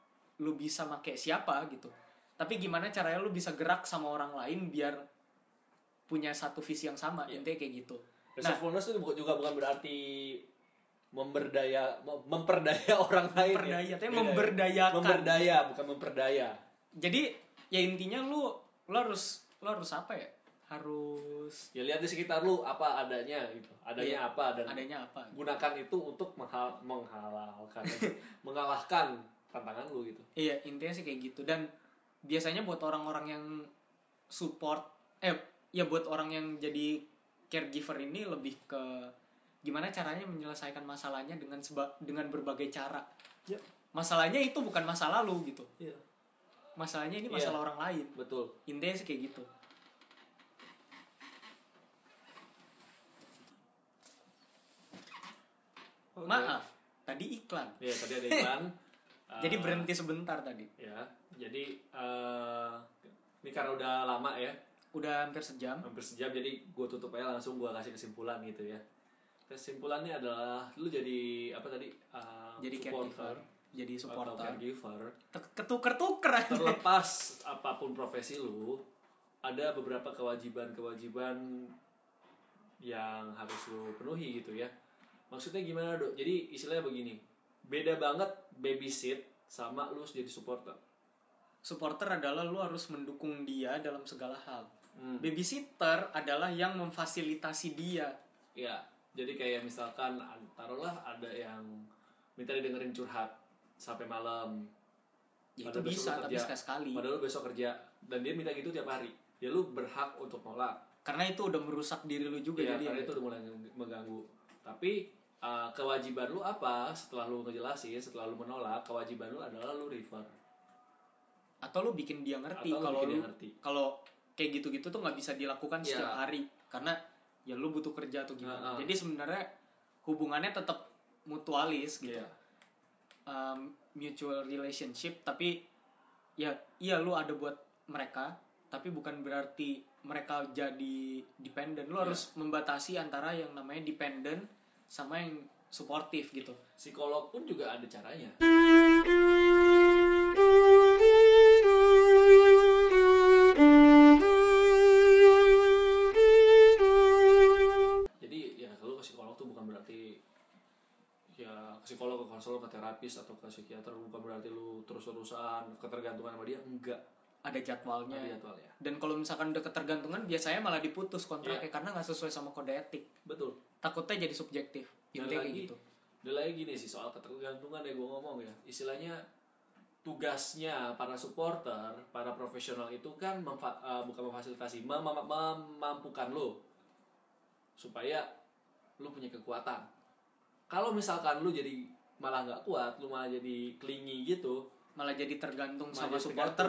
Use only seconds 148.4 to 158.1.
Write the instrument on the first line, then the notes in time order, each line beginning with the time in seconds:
violin
148.40 E4
149.06 F4
150.35 G4
150.99 A4
151.62 G4
152.90 F#4
153.56 D4
154.19 G4
156.14 A4
156.78 G4